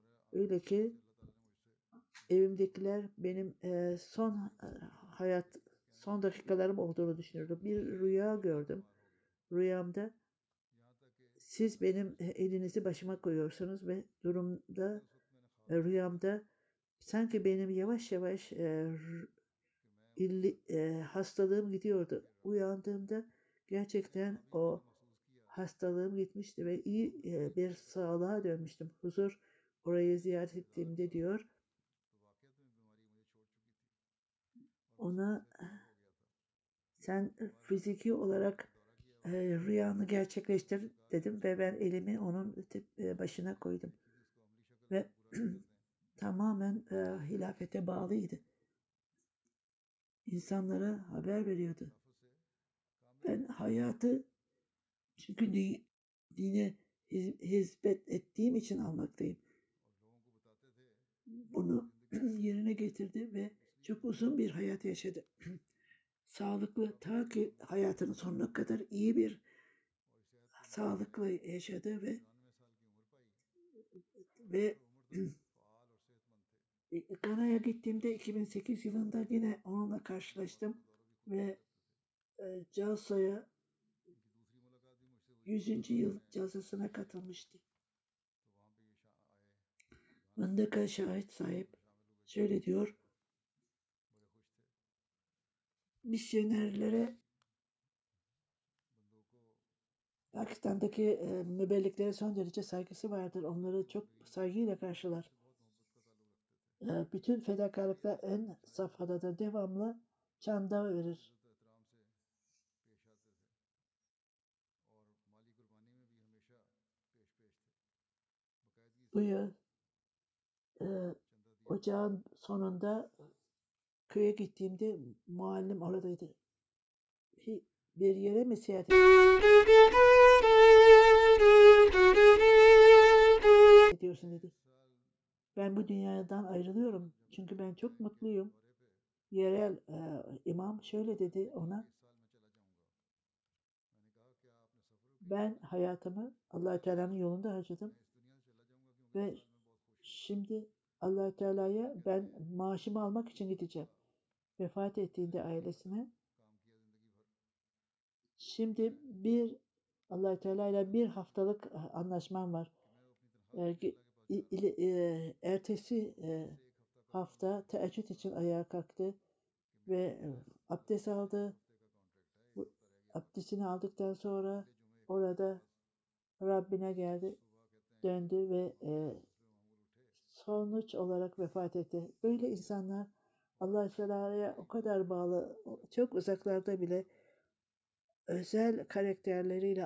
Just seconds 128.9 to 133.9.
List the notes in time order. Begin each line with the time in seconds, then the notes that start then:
128.90 F#4
129.41 G#4
129.66 A4
129.92 B4
130.41 A4
131.38 G#4
131.93 F#4
132.14 G#4
132.38 A4
133.42 G#4